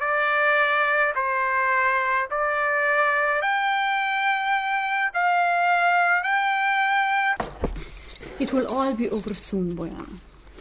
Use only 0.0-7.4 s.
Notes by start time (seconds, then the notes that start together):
0.00 D5
1.15 C5
2.30 D5
3.41 G5
5.14 F5
6.23 G5